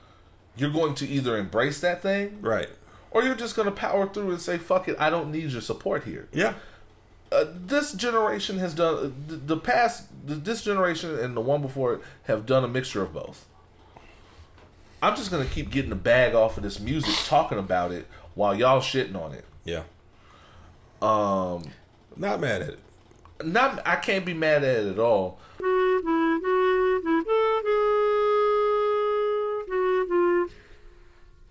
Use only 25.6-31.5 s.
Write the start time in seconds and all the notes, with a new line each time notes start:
25.60 F#4
26.02 E4
26.40 F#4
27.01 E4
27.25 A4
27.63 G#4
29.67 F#4
30.06 F4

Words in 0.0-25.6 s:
you're going to either embrace that thing Right. or you're just going to power through and say, "Fuck it, I don't need your support here." Yeah. Uh, this generation has done the, the past. This generation and the one before it have done a mixture of both. I'm just gonna keep getting the bag off of this music, talking about it while y'all shitting on it. Yeah. Um, not mad at it. Not, I can't be mad at it at all.